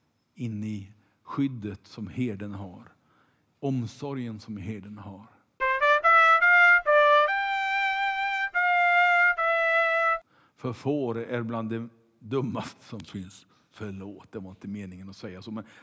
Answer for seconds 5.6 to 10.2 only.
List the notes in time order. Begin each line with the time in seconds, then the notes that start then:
5.60 C5
5.80 D5
6.03 E5
6.40 F5
6.85 D5
7.27 G5
8.53 F5
9.36 E5